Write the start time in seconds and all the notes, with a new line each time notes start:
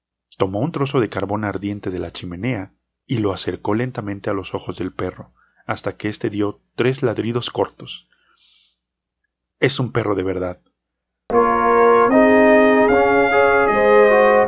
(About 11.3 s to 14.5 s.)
11.30 A#3 F4 A#4 C#5
12.07 C4 D#4 G#4 D#5
12.88 C#4 F5
12.94 C#4
13.31 G#4 C#5
13.67 G#3 D#5
13.73 C5
14.09 F#4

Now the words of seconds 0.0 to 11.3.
Tomó un trozo de carbón ardiente de la chimenea y lo acercó lentamente a los ojos del perro, hasta que éste dio tres ladridos cortos. Es un perro de verdad.